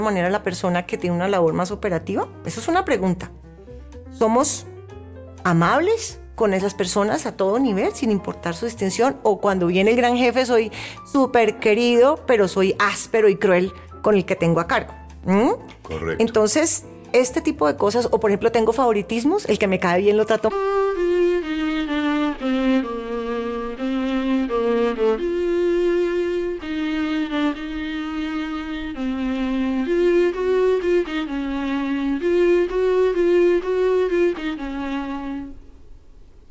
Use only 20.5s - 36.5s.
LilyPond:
\new Staff \with { instrumentName = "viola" } { \time 4/4 \tempo 4 = 128 g'4 f'4 dis'4 d'4 | c'4 ais2 c'4~ | c'8 ais4 a8 f'2~ | f'4 dis'4. d'8 dis'4~ |
dis'2 c'2 | f'4 fis'4 f'8 dis'8 cis'4~ | cis'4 f'4 fis'4 f'4 | fis'4 f'8 dis'8 cis'2 | }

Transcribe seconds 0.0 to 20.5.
manera a la persona que tiene una labor más operativa. Eso es una pregunta. ¿Somos amables con esas personas a todo nivel, sin importar su distinción? O cuando viene el gran jefe soy súper querido, pero soy áspero y cruel con el que tengo a cargo. ¿Mm? Correcto. Entonces, este tipo de cosas, o por ejemplo tengo favoritismos, el que me cae bien lo trato